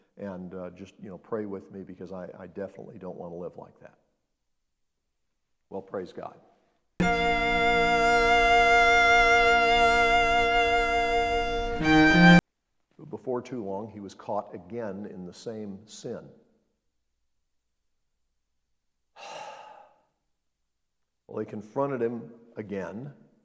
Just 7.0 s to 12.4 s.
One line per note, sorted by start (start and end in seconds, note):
7.00 11.80 A#3
7.00 11.80 D4
7.00 12.39 A#4
7.00 11.82 F5
11.80 12.10 D#3
11.80 12.39 D#4
11.80 12.39 G5
12.13 12.39 F3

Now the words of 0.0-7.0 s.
And uh, just, you know, pray with me because I, I definitely don't want to live like that. Well, praise God.